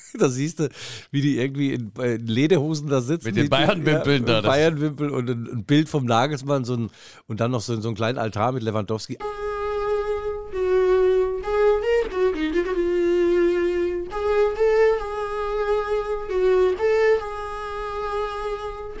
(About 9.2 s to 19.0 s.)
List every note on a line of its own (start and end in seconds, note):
9.20 10.52 G#4
10.52 11.41 F#4
11.43 11.82 G#4
11.82 12.05 A#4
12.11 12.33 F#4
12.33 12.53 D#4
12.53 12.64 F4
12.65 12.74 F#4
12.74 14.07 F4
14.11 14.55 G#4
14.56 14.98 A4
14.98 16.29 G#4
16.29 16.74 F#4
16.79 17.19 A4
17.19 18.97 G#4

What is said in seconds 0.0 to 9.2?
da siehst du, wie die irgendwie in, in Lederhosen da sitzen. Mit den Bayernwimpeln da, mit das- Bayernwimpel und ein, ein Bild vom Nagelsmann so ein, und dann noch so, so einen kleinen Altar mit Lewandowski.